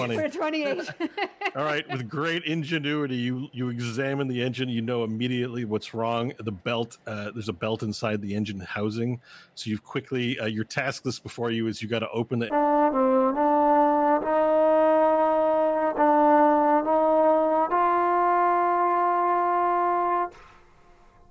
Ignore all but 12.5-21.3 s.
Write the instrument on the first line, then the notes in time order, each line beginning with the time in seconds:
trombone
12.50 D4
12.92 C4
13.34 D4
14.21 D#4
15.97 D4
16.84 D#4
17.70 F4